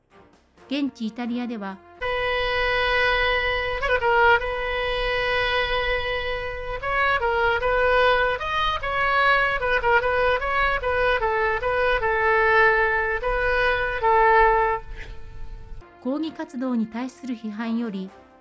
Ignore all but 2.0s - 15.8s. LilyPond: \new Staff \with { instrumentName = "oboe" } { \time 4/4 \tempo 4 = 150 b'1~ | b'8 cis''16 b'16 ais'4 b'2~ | b'1 | cis''4 ais'4 b'2 |
dis''4 cis''2 b'8 ais'8 | b'4 cis''4 b'4 a'4 | b'4 a'2. | b'2 a'2 | }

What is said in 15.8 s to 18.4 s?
抗議活動に対する批判より